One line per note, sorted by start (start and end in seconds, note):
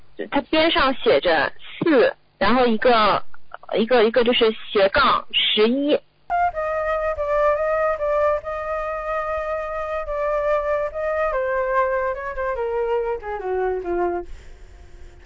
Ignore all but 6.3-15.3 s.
6.30 6.51 F5
6.53 7.15 D#5
7.17 7.55 D5
7.55 7.97 D#5
7.98 8.39 D5
8.42 10.06 D#5
10.06 10.89 D5
10.92 11.32 D#5
11.32 12.14 C5
12.14 12.35 C#5
12.35 12.55 C5
12.55 13.18 A#4
13.21 13.39 G#4
13.39 13.81 F#4
13.83 14.25 F4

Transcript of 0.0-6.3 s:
它边上写着四，然后一个一个一个就是斜杠十一，